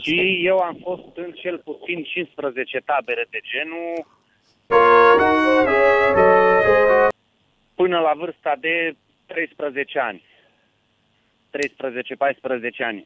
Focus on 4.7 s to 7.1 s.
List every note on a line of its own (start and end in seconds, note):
4.70 5.19 A#3
4.70 5.18 F4
4.70 5.41 A#4
4.70 5.18 C#5
5.18 5.64 D#4
5.18 5.66 F#4
5.18 5.65 F#5
5.44 5.68 C5
5.64 6.13 C#4
5.64 6.14 G#4
5.64 6.65 C#5
5.64 6.14 E5
6.14 6.63 F#3
6.14 6.63 A4
6.14 7.11 D#5
6.63 7.11 G#3
6.63 6.87 G#4
6.63 7.11 C5
6.88 7.11 F#4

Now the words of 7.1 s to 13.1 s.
până la vârsta de 13 ani. 13-14 ani.